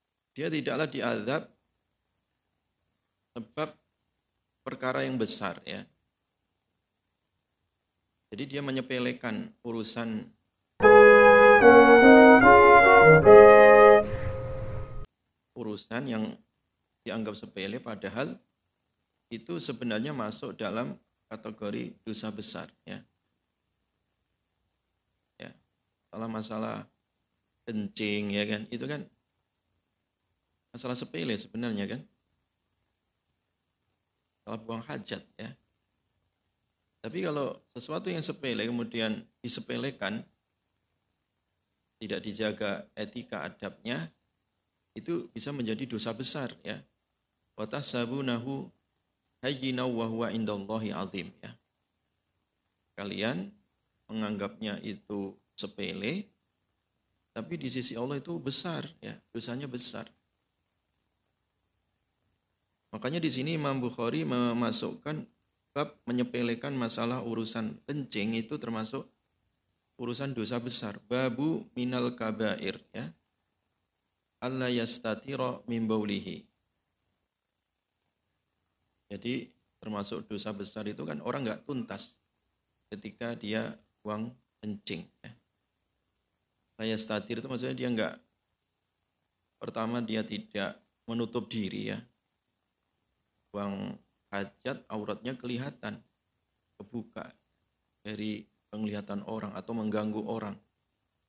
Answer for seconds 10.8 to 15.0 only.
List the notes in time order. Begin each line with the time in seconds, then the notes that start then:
10.80 G#3 G#4 B4 G#5
11.60 A#3 C#4 A#4 F#5
12.01 C4 D#4
12.41 C#4 F4 G#4 F5
12.81 F#4 A#4
13.01 D#3
13.22 G#3 G#4 C5 D#5